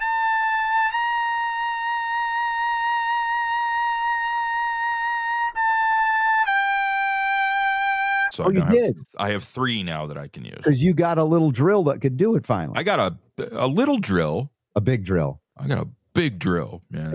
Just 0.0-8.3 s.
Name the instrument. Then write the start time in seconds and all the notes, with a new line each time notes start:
trumpet
0.00 A5
0.91 A#5
5.54 A5
6.46 G5